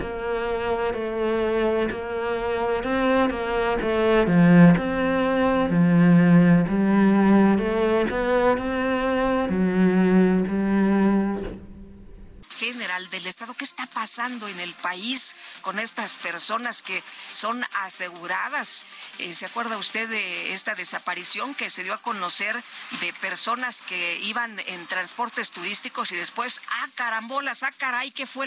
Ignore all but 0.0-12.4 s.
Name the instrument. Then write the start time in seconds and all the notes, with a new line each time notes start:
cello
0.00 A#3
0.94 A3
1.90 A#3
2.83 C4
3.29 A#3
3.81 A3
4.27 F3
4.77 C4
5.70 F3
6.68 G3
7.58 A3
8.10 B3
8.57 C4
9.49 F#3
10.48 G3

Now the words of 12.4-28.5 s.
General del Estado. ¿Qué está pasando en el país con estas personas que son aseguradas? Eh, ¿Se acuerda usted de esta desaparición que se dio a conocer de personas que iban en transportes turísticos y después, ah, carambolas, ah, caray, ¿qué fue